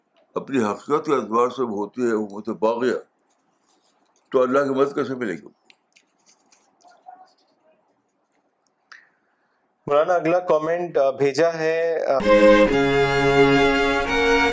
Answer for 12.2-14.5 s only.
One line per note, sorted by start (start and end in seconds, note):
12.20 12.66 G#3
12.20 12.67 D#4
12.20 12.66 C5
12.20 12.68 C5
12.66 13.62 C#3
12.66 14.52 C#4
12.66 14.05 G#4
12.66 14.08 F5
13.62 14.08 C#4
14.05 14.52 A#3
14.05 14.51 A#4
14.05 14.52 F#5